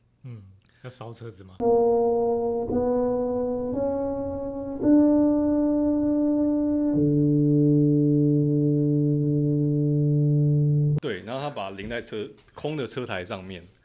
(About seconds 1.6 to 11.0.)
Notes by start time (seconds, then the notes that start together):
1.60 A#3
2.71 B3
3.73 C#4
4.82 D4
6.94 D3